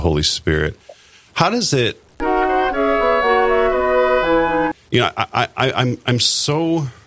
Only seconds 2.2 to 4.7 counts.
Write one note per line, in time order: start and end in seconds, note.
2.20 2.70 D#4
2.20 2.71 F#4
2.20 2.45 A#4
2.20 2.73 F#5
2.48 2.72 C5
2.70 2.95 C#4
2.70 3.22 G#4
2.70 3.70 C#5
2.70 3.21 E5
2.99 3.22 B3
3.21 3.72 A#3
3.21 4.24 F#4
3.21 3.46 F#5
3.48 3.72 E5
3.70 4.21 B3
3.70 4.70 B4
3.70 4.22 D#5
4.21 4.71 E3
4.21 4.47 E4
4.21 4.72 G#5
4.47 4.72 D#4